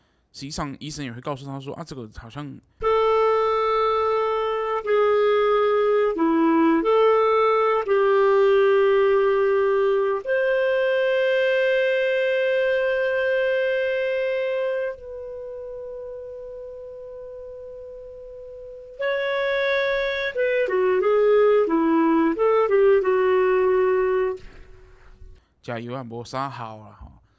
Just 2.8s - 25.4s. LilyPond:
\new Staff \with { instrumentName = "clarinet" } { \time 4/4 \tempo 4 = 89 a'2. gis'4~ | gis'4 e'4 a'4. g'8~ | g'2. c''4~ | c''1~ |
c''2 b'2~ | b'1 | cis''2 b'8 fis'8 gis'4 | e'4 a'8 g'8 fis'2 | }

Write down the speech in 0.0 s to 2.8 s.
实际上医生也会告诉他说啊，这个好像